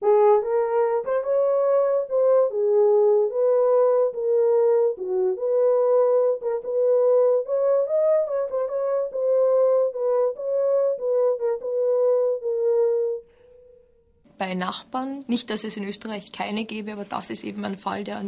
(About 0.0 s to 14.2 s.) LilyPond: \new Staff \with { instrumentName = "horn" } { \time 4/4 \tempo 4 = 145 gis'4 ais'4. c''8 cis''4~ | cis''4 c''4 gis'2 | b'2 ais'2 | fis'4 b'2~ b'8 ais'8 |
b'2 cis''4 dis''4 | cis''8 c''8 cis''4 c''2 | b'4 cis''4. b'4 ais'8 | b'2 ais'2 | }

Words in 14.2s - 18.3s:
bei Nachbarn. Nicht, dass es in Österreich keine gäbe, aber das ist eben ein Fall, der an